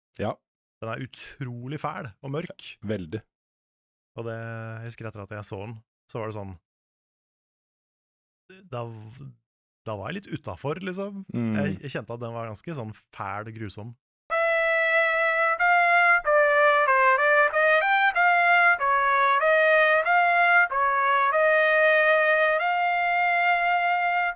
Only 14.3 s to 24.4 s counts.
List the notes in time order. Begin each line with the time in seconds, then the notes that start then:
14.30 E5
15.59 F5
16.24 D5
16.86 C5
17.17 D5
17.52 D#5
17.81 G5
18.15 F5
18.79 C#5
19.39 D#5
20.04 F5
20.70 C#5
21.32 D#5
22.59 F5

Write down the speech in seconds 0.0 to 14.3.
Ja. Den er utrolig fæl og mørk, veldig. og det jeg husker etter at jeg så den, så var det sånn Da, da var jeg litt utafor, liksom. Mm. Jeg, jeg kjente at den var ganske sånn fæl, grusom.